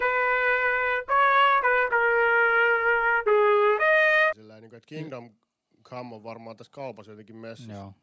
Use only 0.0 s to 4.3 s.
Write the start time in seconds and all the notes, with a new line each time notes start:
0.00 B4
1.08 C#5
1.62 B4
1.91 A#4
3.26 G#4
3.78 D#5